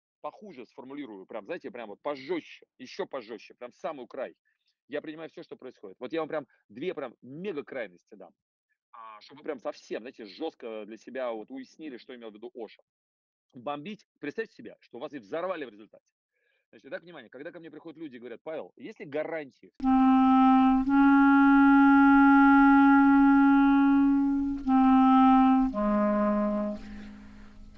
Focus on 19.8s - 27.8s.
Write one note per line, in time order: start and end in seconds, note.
19.80 20.84 C4
20.84 24.59 C#4
24.64 25.70 C4
25.70 26.77 G#3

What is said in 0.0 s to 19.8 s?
похуже сформулирую, прям, знаете, прям вот пожестче, еще пожестче, прям самый край. Я принимаю все, что происходит. Вот я вам прям две прям мега крайности дам, а, чтобы прям совсем, знаете, жестко для себя вот уяснили, что имел в виду Оша. Бомбить, представьте себе, что вас и взорвали в результате. Значит, итак, внимание, когда ко мне приходят люди и говорят, Павел, есть ли гарантии в